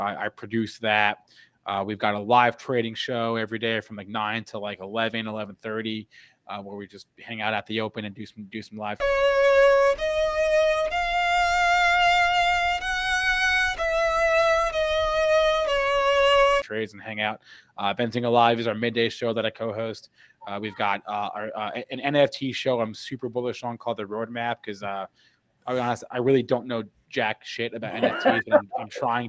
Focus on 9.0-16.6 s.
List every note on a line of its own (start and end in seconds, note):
9.00 9.95 C#5
9.98 10.90 D#5
10.90 12.81 F5
12.81 13.76 F#5
13.77 14.72 E5
14.72 15.67 D#5
15.67 16.62 C#5